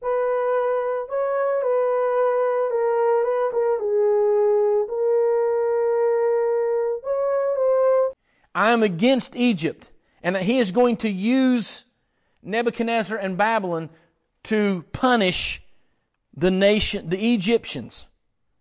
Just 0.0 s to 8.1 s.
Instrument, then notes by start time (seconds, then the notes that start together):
horn
0.01 B4
1.08 C#5
1.62 B4
2.70 A#4
3.23 B4
3.52 A#4
3.79 G#4
4.88 A#4
7.03 C#5
7.56 C5